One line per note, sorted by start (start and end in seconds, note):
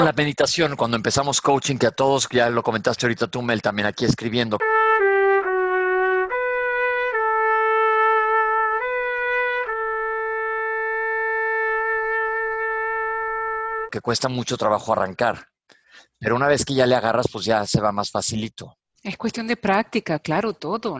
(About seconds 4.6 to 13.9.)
4.60 5.00 A4
5.00 5.42 G4
5.44 6.29 F#4
6.30 7.12 B4
7.12 8.80 A4
8.80 9.64 B4
9.67 13.89 A4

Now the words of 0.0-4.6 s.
la meditación, cuando empezamos coaching, que a todos, ya lo comentaste ahorita tú, Mel, también aquí escribiendo,